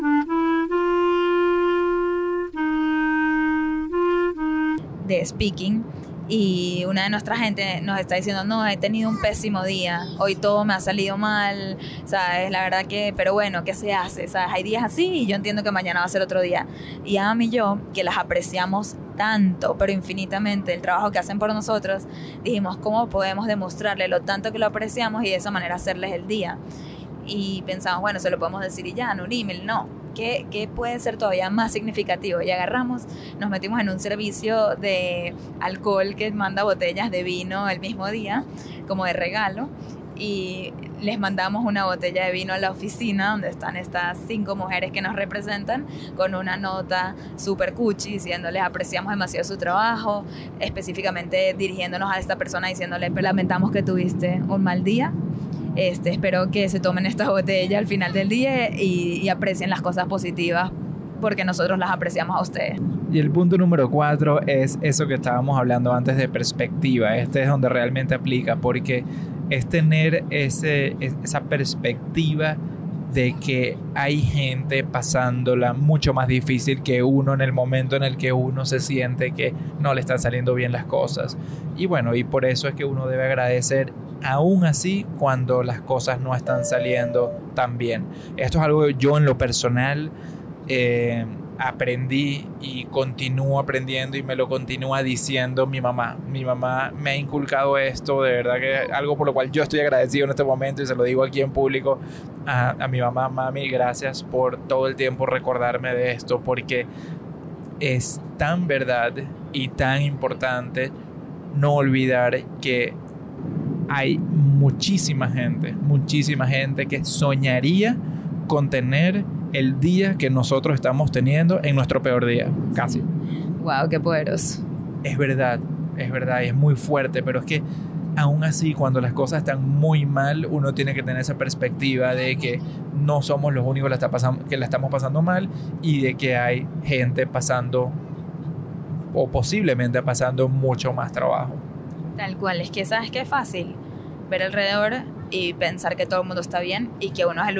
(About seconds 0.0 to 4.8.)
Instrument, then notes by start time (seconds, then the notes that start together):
clarinet
0.00 D4
0.25 E4
0.68 F4
2.53 D#4
3.89 F4
4.33 D#4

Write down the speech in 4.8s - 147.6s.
de speaking y una de nuestra gente nos está diciendo, no, he tenido un pésimo día, hoy todo me ha salido mal, ¿sabes? La verdad que, pero bueno, ¿qué se hace? ¿Sabes? Hay días así y yo entiendo que mañana va a ser otro día. Y a y yo, que las apreciamos tanto, pero infinitamente, el trabajo que hacen por nosotros, dijimos, ¿cómo podemos demostrarle lo tanto que lo apreciamos y de esa manera hacerles el día? Y pensamos, bueno, se lo podemos decir y ya, en un email, no ¿Qué, puede ser todavía más significativo? Y agarramos, nos metimos en un servicio de alcohol que manda botellas de vino el mismo día, como de regalo, y les mandamos una botella de vino a la oficina donde están estas cinco mujeres que nos representan con una nota super cuchi diciéndoles apreciamos demasiado su trabajo, específicamente dirigiéndonos a esta persona diciéndole lamentamos que tuviste un mal día este, espero que se tomen esta botella al final del día y, aprecien las cosas positivas porque nosotros las apreciamos a ustedes. Y el punto número cuatro es eso que estábamos hablando antes de perspectiva. Este es donde realmente aplica porque es tener ese, esa perspectiva de que hay gente pasándola mucho más difícil que uno en el momento en el que uno se siente que no le están saliendo bien las cosas. Y bueno, y por eso es que uno debe agradecer aún así cuando las cosas no están saliendo tan bien. Esto es algo que yo en lo personal eh, aprendí y continúo aprendiendo y me lo continúa diciendo mi mamá. Mi mamá me ha inculcado esto, de verdad que algo por lo cual yo estoy agradecido en este momento y se lo digo aquí en público a, a mi mamá, mami, gracias por todo el tiempo recordarme de esto porque es tan verdad y tan importante no olvidar que hay muchísima gente, muchísima gente que soñaría con tener el día que nosotros estamos teniendo en nuestro peor día, casi. Wow, qué poderoso. Es verdad, es verdad, y es muy fuerte, pero es que aún así cuando las cosas están muy mal, uno tiene que tener esa perspectiva de que no somos los únicos que la estamos pasando mal y de que hay gente pasando o posiblemente pasando mucho más trabajo. Tal cual, es que sabes que es fácil ver alrededor y pensar que todo el mundo está bien y que uno es el